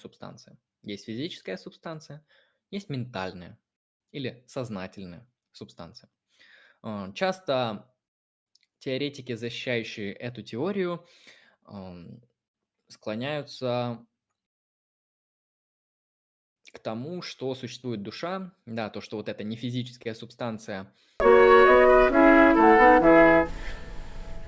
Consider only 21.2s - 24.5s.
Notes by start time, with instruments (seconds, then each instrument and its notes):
21.20 bassoon A#3, clarinet F#4, oboe C#5, flute C#5
21.65 bassoon B3, flute D#5
21.87 oboe B4
22.09 bassoon C#4, clarinet E4, oboe G#4, flute E5
22.54 bassoon A3, oboe A4, flute F#5
22.77 bassoon B3, clarinet D#4
23.00 bassoon E3, clarinet E4, oboe G#4, flute E5